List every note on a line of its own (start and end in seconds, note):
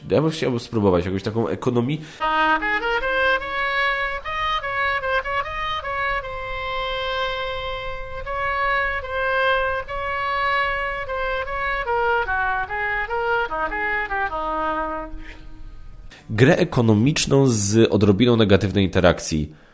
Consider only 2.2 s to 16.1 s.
2.20 2.59 D#4
2.60 2.80 G#4
2.80 3.00 A#4
3.01 3.40 C5
3.40 4.20 C#5
4.24 4.61 D#5
4.61 5.01 C#5
5.01 5.21 C5
5.23 5.43 C#5
5.43 5.82 D#5
5.82 6.22 C#5
6.22 8.23 C5
8.25 9.02 C#5
9.02 9.83 C5
9.87 11.07 C#5
11.07 11.45 C5
11.45 11.85 C#5
11.85 12.26 A#4
12.26 12.66 F#4
12.68 13.08 G#4
13.08 13.48 A#4
13.48 13.69 D#4
13.70 14.09 G#4
14.09 14.29 G4
14.29 15.10 D#4